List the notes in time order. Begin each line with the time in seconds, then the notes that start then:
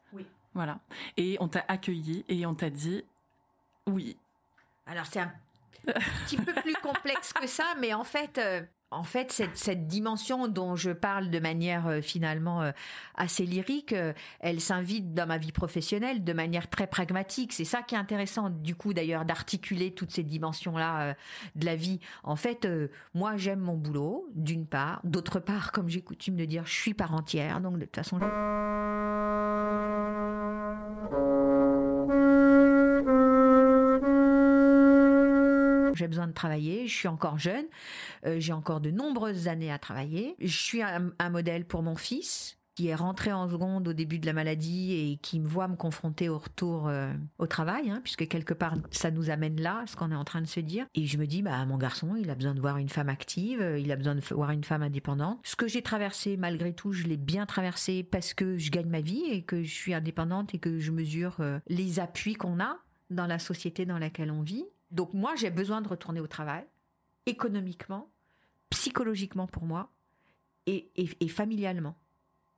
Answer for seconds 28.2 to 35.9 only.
28.20 G#3
31.10 C#3
32.07 C#4
33.04 C4
34.00 C#4